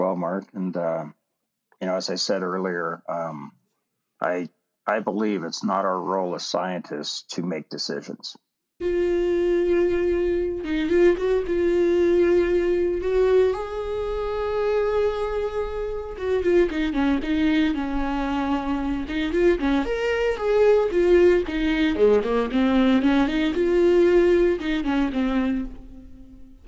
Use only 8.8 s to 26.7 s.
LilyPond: \new Staff \with { instrumentName = "viola" } { \time 4/4 \tempo 4 = 114 f'2.~ f'8 dis'8 | f'8 fis'8 f'2. | fis'4 gis'2.~ | gis'2 fis'8 f'8 dis'8 cis'8 |
dis'4 cis'2~ cis'8 dis'8 | f'8 cis'8 ais'4 gis'4 f'4 | dis'4 gis8 ais8 c'4 cis'8 dis'8 | f'2 dis'8 cis'8 c'4 | }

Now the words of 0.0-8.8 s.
well, Mark. And uh, you know, as I said earlier, um, I I believe it's not our role as scientists to make decisions.